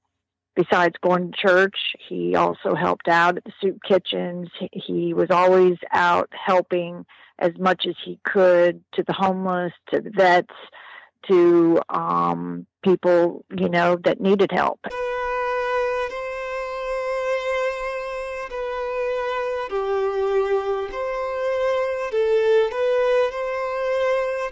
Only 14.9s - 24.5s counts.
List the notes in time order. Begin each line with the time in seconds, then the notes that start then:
14.90 B4
16.09 C5
18.50 B4
19.69 G4
20.91 C5
22.11 A4
22.71 B4
23.31 C5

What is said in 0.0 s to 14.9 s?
besides going to church, he also helped out at the soup kitchens. He was always out helping as much as he could to the homeless, to the vets, to um, people, you know, that needed help.